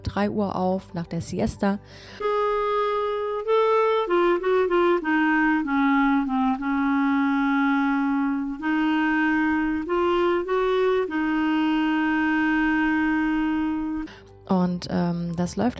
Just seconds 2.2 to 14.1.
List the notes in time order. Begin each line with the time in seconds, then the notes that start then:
2.20 G#4
3.45 A4
4.08 F4
4.40 F#4
4.68 F4
5.01 D#4
5.63 C#4
6.25 C4
6.58 C#4
8.59 D#4
9.86 F4
10.44 F#4
11.07 D#4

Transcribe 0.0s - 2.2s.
drei Uhr auf nach der Siesta.